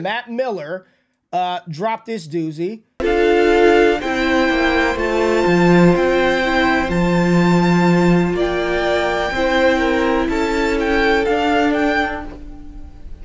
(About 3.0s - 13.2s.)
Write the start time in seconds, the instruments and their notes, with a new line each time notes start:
3.00 cello D4, viola F4, violin A4 F5
3.99 cello C4, viola E4, violin C5 G5
4.49 cello A#3
4.95 cello A3, viola F4, violin A5
5.46 cello F3
5.96 cello C4, violin G5
6.44 viola E4
6.88 cello F3, viola F4, violin A5
8.33 cello A#3, violin D5
8.39 violin G5
9.31 cello C4, viola E4, violin C5
9.78 violin A#4
10.28 cello C#4, violin A4 A5
10.79 violin G5
11.25 viola D4, cello D4, violin F5
11.73 violin G5